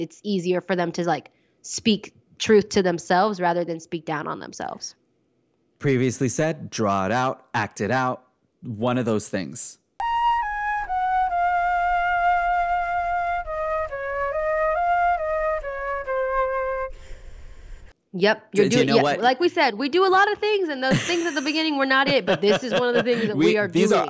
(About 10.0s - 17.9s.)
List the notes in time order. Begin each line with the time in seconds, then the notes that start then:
10.00 A#5
10.41 G#5
10.87 F#5
11.29 F5
13.45 D#5
13.89 C#5
14.32 D#5
14.75 F5
15.17 D#5
15.62 C#5
16.05 C5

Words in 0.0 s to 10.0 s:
it's easier for them to like speak truth to themselves rather than speak down on themselves Previously said, draw it out, act it out. One of those things.